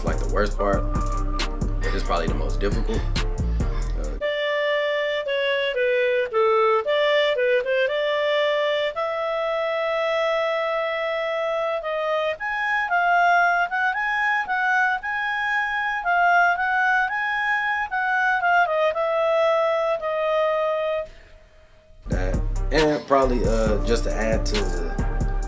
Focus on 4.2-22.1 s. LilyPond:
\new Staff \with { instrumentName = "clarinet" } { \time 4/4 \tempo 4 = 114 d''2 cis''4 b'4 | a'4 d''4 b'8 c''8 d''4~ | d''4 e''2.~ | e''2~ e''8 dis''4 gis''8~ |
gis''8 f''4. fis''8 gis''4 fis''8~ | fis''8 gis''2 f''4 fis''8~ | fis''8 gis''4. fis''4 f''8 dis''8 | e''2 dis''2 | }